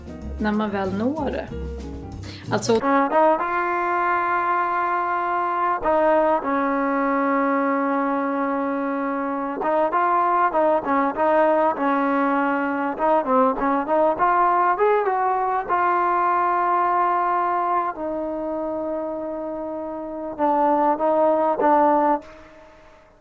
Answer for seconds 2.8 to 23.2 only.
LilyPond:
\new Staff \with { instrumentName = "trombone" } { \time 4/4 \tempo 4 = 99 cis'8 dis'8 f'2.~ | f'4 dis'4 cis'2~ | cis'2.~ cis'16 dis'8 f'16~ | f'8. dis'8 cis'8 dis'4 cis'4~ cis'16~ |
cis'8. dis'8 c'8 cis'8 dis'8 f'4 gis'16~ | gis'16 fis'4 f'2~ f'8.~ | f'4 dis'2.~ | dis'4 d'4 dis'4 d'4 | }